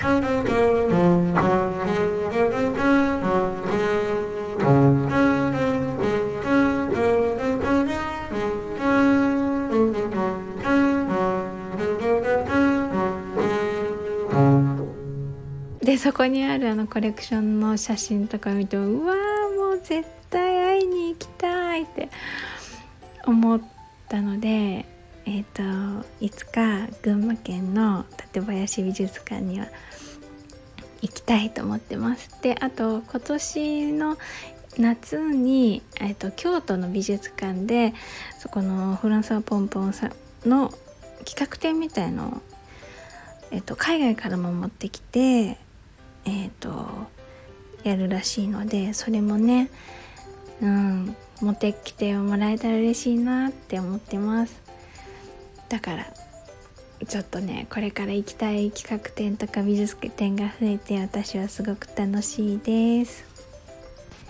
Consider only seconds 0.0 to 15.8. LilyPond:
\new Staff \with { instrumentName = "double bass" } { \time 4/4 \tempo 4 = 130 cis'8 c'8 ais4 f4 fis4 | gis4 ais8 c'8 cis'4 fis4 | gis2 cis4 cis'4 | c'4 gis4 cis'4 ais4 |
c'8 cis'8 dis'4 gis4 cis'4~ | cis'4 a8 gis8 fis4 cis'4 | fis4. gis8 ais8 b8 cis'4 | fis4 gis2 cis4 | }